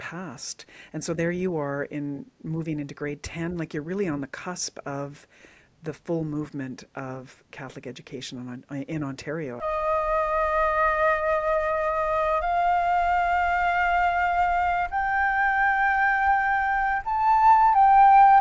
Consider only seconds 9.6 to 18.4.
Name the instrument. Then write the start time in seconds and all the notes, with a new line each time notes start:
flute
9.60 D#5
12.41 F5
14.90 G5
17.04 A5
17.74 G5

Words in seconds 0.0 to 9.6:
passed. And so there you are in moving into grade 10 like you're really on the cusp of the full movement of Catholic education in, Ontario.